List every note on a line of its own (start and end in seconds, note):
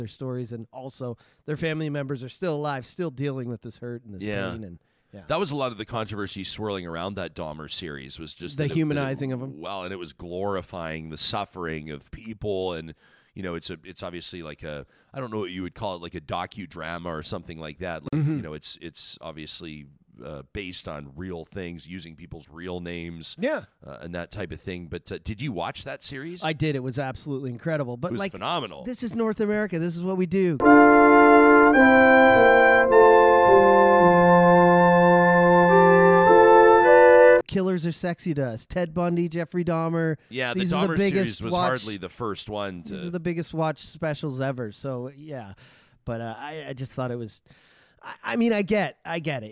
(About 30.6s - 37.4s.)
30.60 31.74 D4
30.60 31.73 F4
30.60 31.73 A4
30.60 31.72 F5
31.72 32.31 C4
31.72 32.88 E4
31.72 36.84 C5
31.72 32.86 G5
32.35 32.89 A#3
32.88 33.45 A3
32.88 35.68 F4
32.88 37.41 A5
33.46 33.99 G3
33.99 36.26 F3
35.68 36.25 G4
36.25 37.41 F4
36.25 36.82 A4
36.83 37.39 B4
36.83 37.41 D5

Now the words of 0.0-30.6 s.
their stories and also their family members are still alive still dealing with this hurt and this Yeah. pain and yeah That was a lot of the controversy swirling around that Dahmer series was just The humanizing it- it- of 'em. Well, and it was glorifying the suffering of people, and you know, it's a it's obviously like a I don't know what you would call it, like a docudrama or something like that. Like, Mm-hmm. You know, it's it's obviously uh, based on real things, using people's real names, Yeah. uh, and that type of thing. But uh, did you watch that series? I did. It was absolutely incredible. But It was like phenomenal. This is North America. This is what we do.